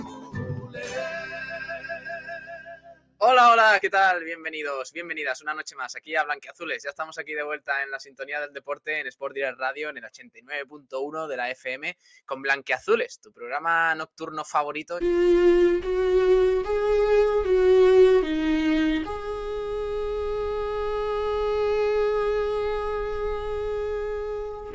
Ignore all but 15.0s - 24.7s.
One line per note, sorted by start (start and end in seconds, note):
15.00 15.81 F4
15.83 16.64 F#4
16.64 17.44 G#4
17.44 18.22 F#4
18.22 19.03 D#4
19.05 24.72 G#4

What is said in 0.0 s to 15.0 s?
Hola, hola, ¿qué tal? Bienvenidos, bienvenidas una noche más aquí a Blanqueazules. Ya estamos aquí de vuelta en la sintonía del deporte en Sport Direct Radio en el 89.1 de la FM con Blanqueazules, tu programa nocturno favorito.